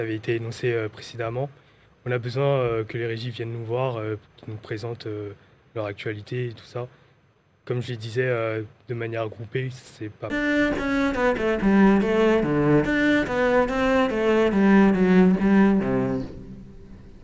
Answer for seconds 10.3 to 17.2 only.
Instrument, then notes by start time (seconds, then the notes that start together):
cello
10.30 D4
10.78 C#4
11.14 B3
11.37 A3
11.61 G3
12.01 A3
12.43 D3
12.84 D4
13.26 B3
13.68 C4
14.10 A3
14.51 G3
14.93 F#3
15.39 G3
15.79 C3